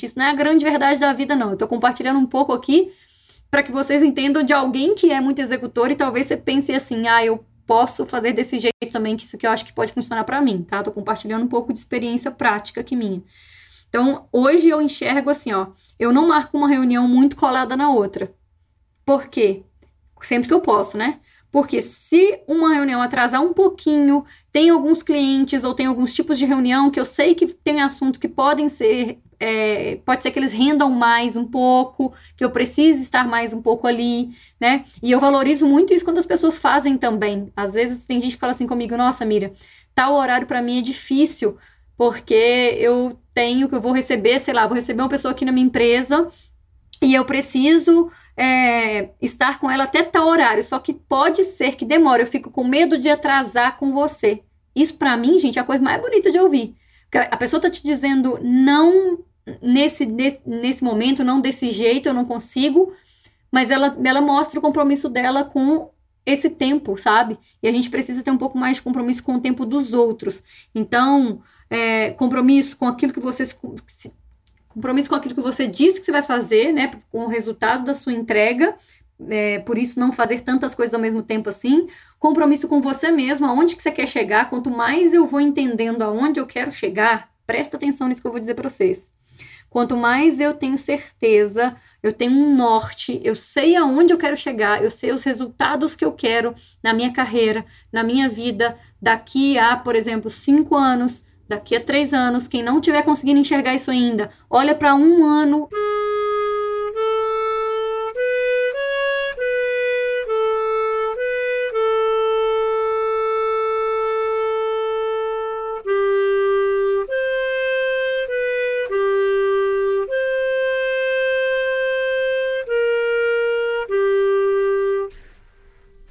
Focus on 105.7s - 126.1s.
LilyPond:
\new Staff \with { instrumentName = "clarinet" } { \time 4/4 \tempo 4 = 99 gis'2 a'2 | b'4 cis''4 b'4. a'8~ | a'4 b'4 a'2~ | a'1~ |
a'8. g'2 c''4~ c''16~ | c''8. b'4 g'2 c''16~ | c''1 | ais'2 g'2 | }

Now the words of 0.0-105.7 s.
Isso não é a grande verdade da vida, não. Eu tô compartilhando um pouco aqui para que vocês entendam de alguém que é muito executor e talvez você pense assim, ah, eu posso fazer desse jeito também, que isso que eu acho que pode funcionar para mim, tá? Tô compartilhando um pouco de experiência prática aqui minha. Então, hoje eu enxergo assim, ó, eu não marco uma reunião muito colada na outra. Por quê? Sempre que eu posso, né? Porque se uma reunião atrasar um pouquinho, tem alguns clientes ou tem alguns tipos de reunião que eu sei que tem assunto que podem ser. É, pode ser que eles rendam mais um pouco, que eu precise estar mais um pouco ali, né? E eu valorizo muito isso quando as pessoas fazem também. Às vezes tem gente que fala assim comigo: nossa, Mira, tal horário para mim é difícil, porque eu tenho que eu vou receber, sei lá, vou receber uma pessoa aqui na minha empresa e eu preciso é, estar com ela até tal horário, só que pode ser que demore, eu fico com medo de atrasar com você. Isso para mim, gente, é a coisa mais bonita de ouvir. Porque a pessoa tá te dizendo não nesse, nesse, nesse momento, não desse jeito, eu não consigo, mas ela, ela mostra o compromisso dela com esse tempo, sabe? E a gente precisa ter um pouco mais de compromisso com o tempo dos outros. Então, é, compromisso com aquilo que vocês compromisso com aquilo que você disse que você vai fazer, né? Com o resultado da sua entrega. É, por isso não fazer tantas coisas ao mesmo tempo assim. Compromisso com você mesmo, aonde que você quer chegar. Quanto mais eu vou entendendo aonde eu quero chegar, presta atenção nisso que eu vou dizer para vocês. Quanto mais eu tenho certeza, eu tenho um norte, eu sei aonde eu quero chegar, eu sei os resultados que eu quero na minha carreira, na minha vida, daqui a, por exemplo, cinco anos, daqui a três anos, quem não tiver conseguindo enxergar isso ainda, olha para um ano,